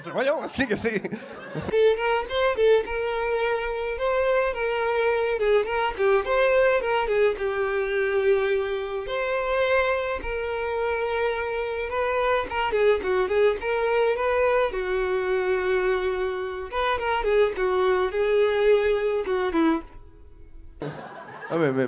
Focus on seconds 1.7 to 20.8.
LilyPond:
\new Staff \with { instrumentName = "violin" } { \time 4/4 \tempo 4 = 106 a'8 ais'8 c''8 a'8 ais'2 | c''4 ais'4. gis'8 ais'8 g'8 | c''4 ais'8 gis'8 g'2~ | g'4 c''2 ais'4~ |
ais'2 b'4 ais'8 gis'8 | fis'8 gis'8 ais'4 b'4 fis'4~ | fis'2~ fis'8 b'8 ais'8 gis'8 | fis'4 gis'2 fis'8 e'8 | }